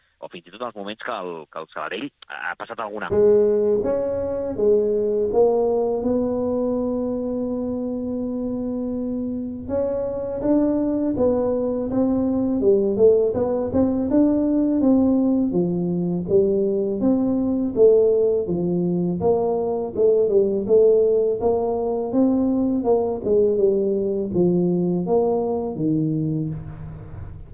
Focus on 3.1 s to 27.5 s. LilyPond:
\new Staff \with { instrumentName = "tuba" } { \time 4/4 \tempo 4 = 82 gis4 cis'4 gis4 ais4 | b1~ | b4 cis'4 d'4 b4 | c'4 g8 a8 b8 c'8 d'4 |
c'4 f4 g4 c'4 | a4 f4 ais4 a8 g8 | a4 ais4 c'4 ais8 gis8 | g4 f4 ais4 dis4 | }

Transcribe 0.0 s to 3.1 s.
o fins i tot en els moments que el, que el Sabadell ha passat alguna